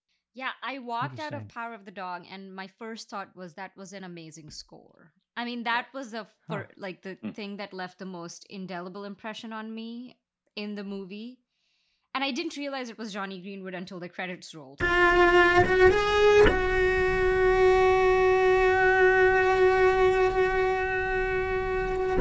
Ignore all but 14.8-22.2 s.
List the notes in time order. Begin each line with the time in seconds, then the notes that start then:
14.80 F4
15.64 F#4
15.90 G#4
16.47 F#4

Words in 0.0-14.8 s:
Yeah, I walked out of Power of the Dog, and my first thought was that was an amazing score. I mean, that was the fir- like the Hmm. thing that left the most indelible impression on me in the movie. And I didn't realize it was Jonny Greenwood until the credits rolled.